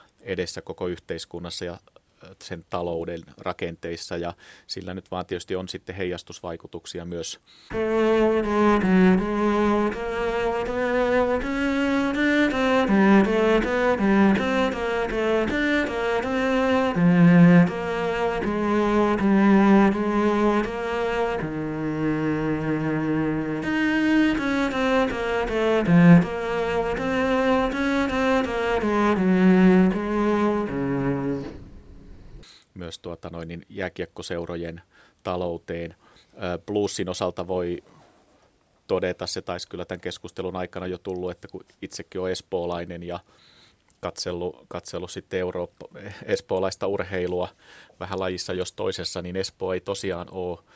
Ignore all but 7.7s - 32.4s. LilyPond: \new Staff \with { instrumentName = "cello" } { \time 4/4 \tempo 4 = 81 a4 gis8 fis8 gis4 ais4 | b4 cis'4 d'8 c'8 g8 a8 | b8 g8 c'8 ais8 a8 d'8 ais8 c'8~ | c'8 f4 ais4 gis4 g8~ |
g8 gis4 ais4 dis4.~ | dis4. dis'4 cis'8 c'8 ais8 | a8 f8 ais4 c'4 cis'8 c'8 | ais8 gis8 fis4 gis4 cis4 | }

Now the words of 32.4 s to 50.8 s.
myös tuota noin, niin jääkiekkoseurojen talouteen. Plussin osalta voi todeta, se taisi kyllä tämän keskustelun aikana jo tullut, että kun itsekin on espoolainen ja katsellut, katsellut sitten Eurooppa, espoolaista urheilua vähän lajissa jos toisessa, niin Espoo ei tosiaan ole